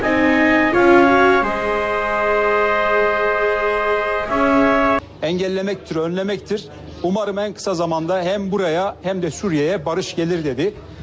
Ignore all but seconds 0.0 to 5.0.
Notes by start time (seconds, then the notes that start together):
0.00 C4 D#4 D#5 G#5
0.71 C#4 F4 C#5 F5
1.06 F#4
1.41 G#3 G#4 C5 D#5
4.28 C#4 C#5 E5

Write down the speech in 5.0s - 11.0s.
engellemektir, önlemektir. Umarım en kısa zamanda hem buraya hem de Suriye'ye barış gelir dedi.